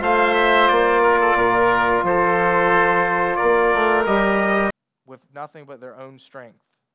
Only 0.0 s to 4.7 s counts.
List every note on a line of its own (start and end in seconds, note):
0.00 0.69 A3
0.00 4.04 F4
0.00 1.02 C5
0.00 0.34 F5
0.34 0.68 E5
0.68 1.34 A#3
0.68 2.03 D5
1.02 1.19 A#4
1.21 1.36 A4
1.34 2.01 A#2
1.34 2.04 A#4
2.03 3.37 F3
2.03 3.37 A4
2.03 3.35 C5
3.35 4.70 A#4
3.35 4.02 D5
3.42 3.74 A#3
3.74 4.06 A3
4.06 4.70 G3
4.06 4.70 G4
4.06 4.70 D#5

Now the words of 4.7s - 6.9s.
with nothing but their own strength,